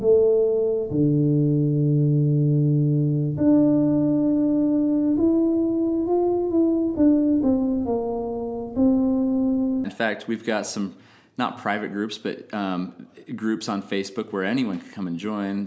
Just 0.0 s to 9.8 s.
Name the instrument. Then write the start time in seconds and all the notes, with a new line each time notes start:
tuba
0.00 A3
0.90 D3
3.37 D4
5.17 E4
6.06 F4
6.50 E4
6.96 D4
7.42 C4
7.85 A#3
8.76 C4